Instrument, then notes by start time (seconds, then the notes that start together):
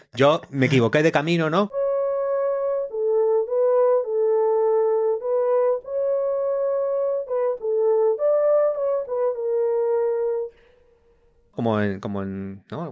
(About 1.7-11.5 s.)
horn
1.70 C#5
2.90 A4
3.47 B4
4.04 A4
5.21 B4
5.84 C#5
7.27 B4
7.60 A4
8.18 D5
8.75 C#5
9.07 B4
9.34 A#4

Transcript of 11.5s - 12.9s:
Como en, como en, ¿no?